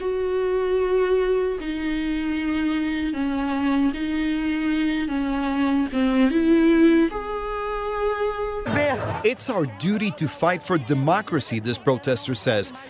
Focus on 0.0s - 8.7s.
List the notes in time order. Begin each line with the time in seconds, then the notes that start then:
0.00 F#4
1.60 D#4
3.13 C#4
3.93 D#4
5.08 C#4
5.92 C4
6.30 E4
7.10 G#4